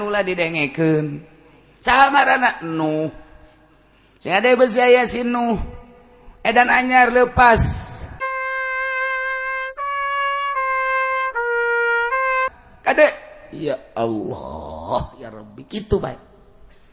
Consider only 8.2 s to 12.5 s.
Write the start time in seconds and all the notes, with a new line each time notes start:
8.20 C5
9.77 C#5
10.54 C5
11.34 A#4
12.10 C5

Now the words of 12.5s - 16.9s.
Kadek ya Allah ya Rabbi gitu baik